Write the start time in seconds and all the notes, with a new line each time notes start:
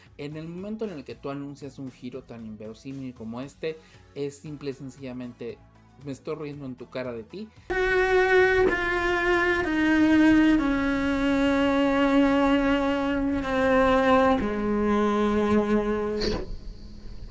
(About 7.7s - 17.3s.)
7.70 F#4
8.69 F4
9.64 D#4
10.58 C#4
13.42 C4
14.40 G#3